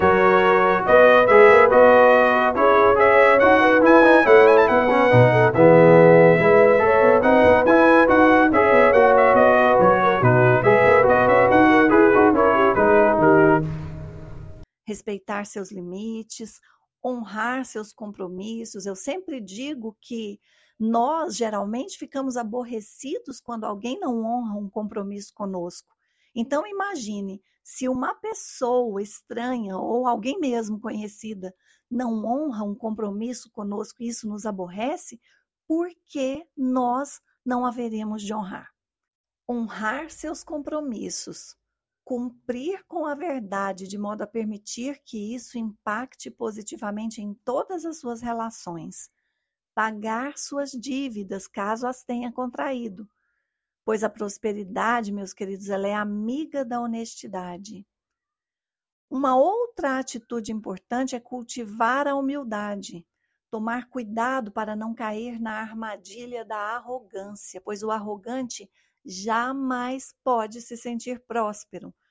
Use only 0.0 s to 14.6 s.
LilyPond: <<
  \new Staff \with { instrumentName = "trumpet" } { \time 4/4 \tempo 4 = 141 cis''2 dis''4 e''4 | dis''2 cis''4 e''4 | fis''4 gis''4 fis''8 gis''16 a''16 fis''4~ | fis''4 e''2.~ |
e''4 fis''4 gis''4 fis''4 | e''4 fis''8 e''8 dis''4 cis''4 | b'4 e''4 dis''8 e''8 fis''4 | b'4 cis''4 b'4 ais'4 | }
  \new Staff \with { instrumentName = "horn" } { \time 4/4 ais'2 b'2~ | b'2 gis'4 cis''4~ | cis''8 b'4. cis''4 b'4~ | b'8 a'8 gis'2 b'4 |
cis''4 b'2. | cis''2~ cis''8 b'4 ais'8 | fis'4 b'2~ b'8 ais'8 | gis'4 ais'8 g'8 gis'4 g'4 | }
  \new Staff \with { instrumentName = "trombone" } { \time 4/4 fis'2. gis'4 | fis'2 e'4 gis'4 | fis'4 e'8 dis'8 e'4. cis'8 | dis'4 b2 e'4 |
a'4 dis'4 e'4 fis'4 | gis'4 fis'2. | dis'4 gis'4 fis'2 | gis'8 fis'8 e'4 dis'2 | }
  \new Staff \with { instrumentName = "tuba" } { \time 4/4 fis2 b4 gis8 ais8 | b2 cis'2 | dis'4 e'4 a4 b4 | b,4 e2 gis4 |
a8 b8 c'8 b8 e'4 dis'4 | cis'8 b8 ais4 b4 fis4 | b,4 gis8 ais8 b8 cis'8 dis'4 | e'8 dis'8 cis'4 gis4 dis4 | }
>>